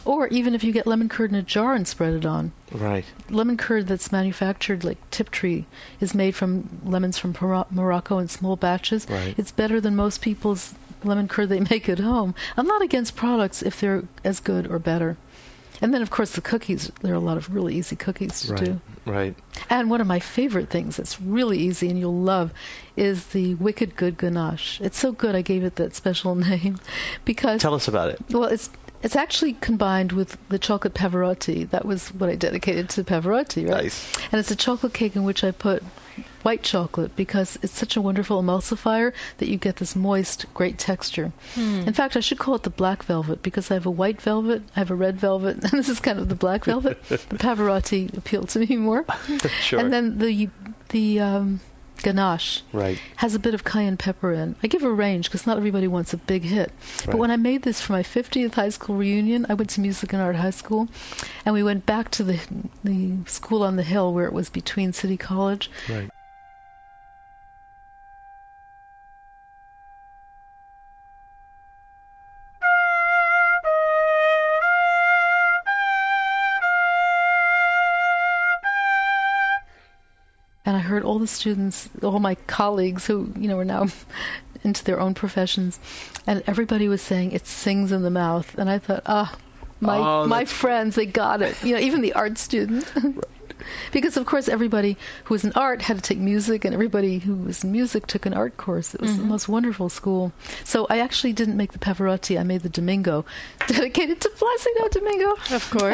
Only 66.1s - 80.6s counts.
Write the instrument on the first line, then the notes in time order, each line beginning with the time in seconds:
trumpet
66.10 G5
72.61 F5
73.64 D#5
74.60 F5
75.65 G5
76.61 F5
78.62 G5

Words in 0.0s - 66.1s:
Or even if you get lemon curd in a jar and spread it on Right. lemon curd that's manufactured like Tiptree is made from lemons from Moro- Morocco in small batches. Right. It's better than most people's lemon curd they make at home. I'm not against products if they're as good or better. And then, of course, the cookies. There are a lot of really easy cookies to Right. do. Right. And one of my favorite things that's really easy and you'll love is the Wicked Good Ganache. It's so good I gave it that special name because Tell us about it. well, it's it's actually combined with the chocolate Pavarotti. That was what I dedicated to Pavarotti, right? Nice. And it's a chocolate cake in which I put white chocolate because it's such a wonderful emulsifier that you get this moist, great texture. In fact, I should call it the black velvet because I have a white velvet, I have a red velvet, and this is kind of the black velvet. the Pavarotti appealed to me more. Sure. And then the the um, ganache Right. has a bit of cayenne pepper in. I give a range because not everybody wants a big hit. But when I made this for my 50th high school reunion, I went to Music and Art High School, and we went back to the the school on the hill where it was between City College, Right.